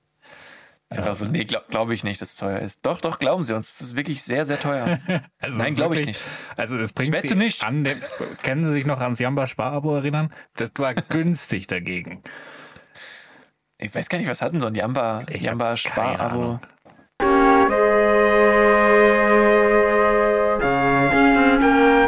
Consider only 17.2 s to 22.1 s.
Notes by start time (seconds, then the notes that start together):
17.20 A#3 C#4 G4 C#5
17.66 G#3 G#4 C5 D#5
20.60 C#3 C#5 F5
21.10 C#4 G#4
21.35 C4
21.60 A#3 A#4 G5